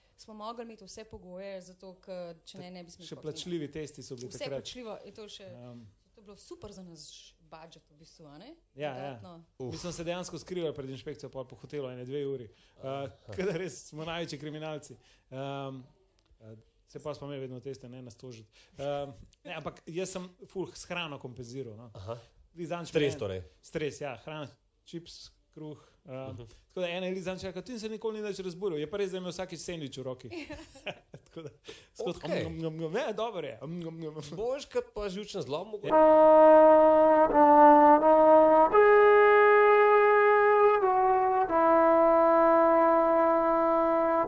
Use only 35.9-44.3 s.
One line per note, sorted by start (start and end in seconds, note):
35.90 37.30 D#4
37.30 38.00 D4
38.00 38.70 D#4
38.73 40.81 G#4
40.81 41.48 F#4
41.48 44.27 E4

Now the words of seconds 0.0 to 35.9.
smo mogli imeti vse pogoje, zato ker če ne, ne bi smeli. Še plačljivi testi so bili. Vse plačljivo je to še. Um, To je bilo super za nas budžet, v bistvu? Ja, ja. Mi smo se dejansko skrivali pred inšpekcijo, pa po hotelu, ene dve uri, uh, kadar res smo največji kriminalci. Um, se pa smo imeli vedno teste, ne nas tožiti. Um, ne, ampak jaz sem full s hrano kompenziral. No. Lizanč Stres torej. Stres, ja, hrana, čips, kruh. Um, uh -huh. Tako da ena Elizanč reče, ti se nikoli ni več razburil, je pa res, da ima vsakič sendvič v roki. tako da, Okej. okay. um, um, um, ne, dobro je. Um, um, um. Boš kot pa živčen zlom mogoče?